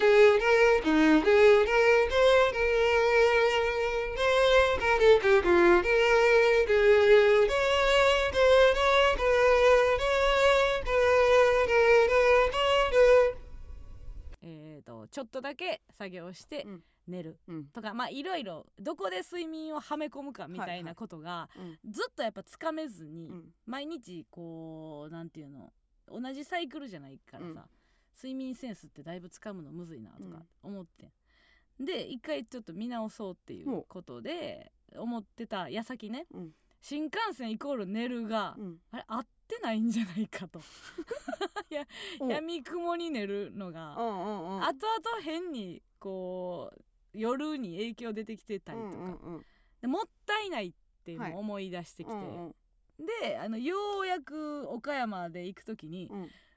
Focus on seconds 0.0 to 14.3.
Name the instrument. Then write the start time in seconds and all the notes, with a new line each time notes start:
violin
0.00 G#4
0.39 A#4
0.83 D#4
1.24 G#4
1.66 A#4
2.10 C5
2.52 A#4
4.16 C5
4.80 A#4
4.99 A4
5.22 G4
5.44 F4
5.83 A#4
6.67 G#4
7.48 C#5
8.33 C5
8.74 C#5
9.17 B4
9.98 C#5
10.85 B4
11.67 A#4
12.08 B4
12.52 C#5
12.91 B4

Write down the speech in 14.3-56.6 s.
えー、とちょっとだけ作業してうん寝る。うん。とかまあいろいろどこで睡眠をはめ込むかみたいなことがうん。ずっとやっぱつかめずに、うん。毎日こうなんていうの同じサイクルじゃないからさ、うん。睡眠センスってだいぶつかむのむずいなとかうん。思って、で一回ちょっと見直そうっていうことで思ってた矢先ねうん。新幹線イコール寝るが、うん。あれ合ってないんじゃないかと。おやみくもに寝るのが、うんうんうん。後々変にこう夜に影響出てきてたりとか、うんうんうん。でもったいないっていうのはい。を思い出してきて、うんうん。であのようやく岡山で行く時に、うん。